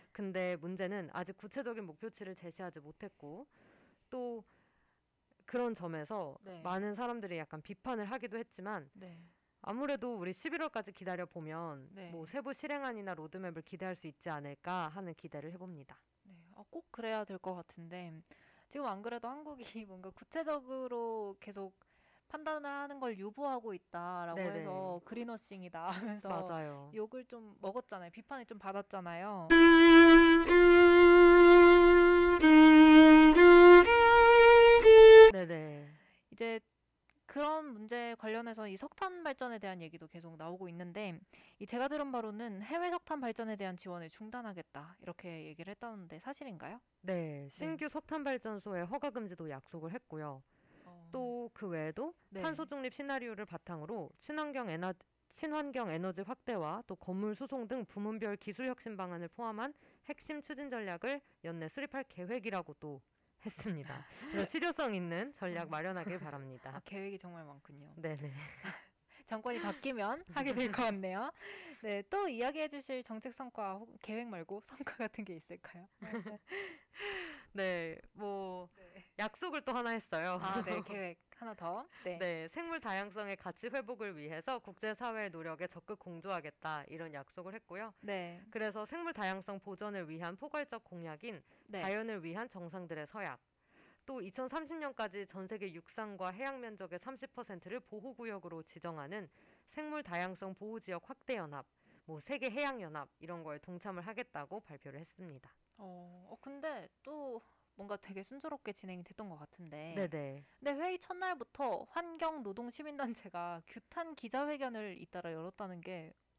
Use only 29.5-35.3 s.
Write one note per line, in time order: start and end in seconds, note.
29.50 30.45 E4
30.48 32.40 F4
32.40 33.36 D#4
33.36 33.84 F4
33.84 34.81 A#4
34.83 35.31 A4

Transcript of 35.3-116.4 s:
네네. 이제 그런 문제 관련해서 이 석탄 발전에 대한 얘기도 계속 나오고 있는데 이 제가 들은 바로는 해외 석탄 발전에 대한 지원을 중단하겠다 이렇게 얘기를 했다는데 사실인가요? 네, 신규 석탄 발전소의 허가 금지도 약속을 했고요. 또그 외에도 네. 탄소 중립 시나리오를 바탕으로 친환경 에너 친환경 에너지 확대와 또 건물 수송 등 부문별 기술 혁신 방안을 포함한 핵심 추진 전략을 연내 수립할 계획이라고 또 했습니다. 그래서 실효성 있는 전략 마련하길 아, 바랍니다. 계획이 정말 많군요. 네네. 정권이 바뀌면 하게 될 것 같네요. 네, 또 이야기해 주실 정책 성과 계획 말고 성과 같은 게 있을까요? 네, 뭐 약속을 또 하나 했어요. 아, 네, 계획 하나 더. 네. 네, 생물 다양성의 가치 회복을 위해서 국제사회의 노력에 적극 공조하겠다 이런 약속을 했고요. 네. 그래서 생물 다양성 보전을 위한 포괄적 공약인 네. 자연을 위한 정상들의 서약. 또 2030년까지 전 세계 육상과 해양 면적의 30%를 보호구역으로 지정하는 생물 다양성 보호 지역 확대 연합, 뭐 세계 해양 연합 이런 거에 동참을 하겠다고 발표를 했습니다. 어, 어, 근데 또 뭔가 되게 순조롭게 진행이 됐던 것 같은데. 네네. 근데 회의 첫날부터 환경 노동 시민단체가 규탄 기자회견을 잇따라 열었다는 게